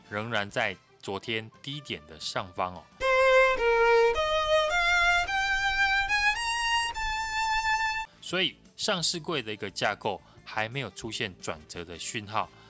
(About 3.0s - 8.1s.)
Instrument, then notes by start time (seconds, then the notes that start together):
violin
3.01 C5
3.57 A#4
4.14 D#5
4.69 F5
5.27 G5
6.08 G#5
6.35 A#5
6.94 A5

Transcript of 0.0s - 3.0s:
仍然在昨天低点的上方哦。